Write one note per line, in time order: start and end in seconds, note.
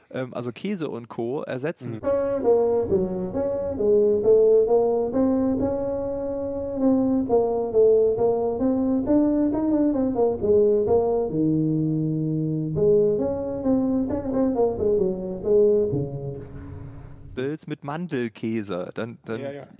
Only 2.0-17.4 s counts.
2.03 2.43 C#4
2.43 2.88 A#3
2.90 3.33 F#3
3.33 3.77 C#4
3.77 4.22 G#3
4.23 4.67 A3
4.67 5.12 A#3
5.13 5.57 C4
5.59 6.80 C#4
6.80 7.25 C4
7.29 7.72 A#3
7.72 8.17 A3
8.17 8.59 A#3
8.59 9.04 C4
9.06 9.51 D4
9.53 9.71 D#4
9.71 9.93 D4
9.93 10.15 C4
10.15 10.37 A#3
10.41 10.86 G#3
10.86 11.29 A#3
11.29 12.75 D#3
12.75 13.18 G#3
13.18 13.63 C#4
13.63 14.08 C4
14.09 14.31 C#4
14.33 14.55 C4
14.55 14.77 A#3
14.78 14.98 G#3
14.98 15.42 F#3
15.43 15.88 G#3
15.92 16.36 C#3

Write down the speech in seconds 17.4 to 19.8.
willst mit Mandelkäse. Dann, dann ja, ja.